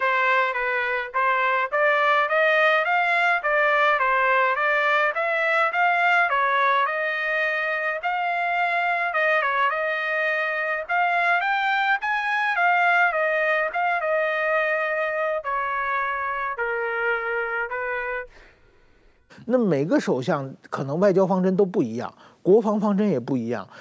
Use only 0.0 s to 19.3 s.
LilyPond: \new Staff \with { instrumentName = "trumpet" } { \time 4/4 \tempo 4 = 105 c''4 b'4 c''4 d''4 | dis''4 f''4 d''4 c''4 | d''4 e''4 f''4 cis''4 | dis''2 f''2 |
dis''8 cis''8 dis''2 f''4 | g''4 gis''4 f''4 dis''4 | f''8 dis''2~ dis''8 cis''4~ | cis''4 ais'2 b'4 | }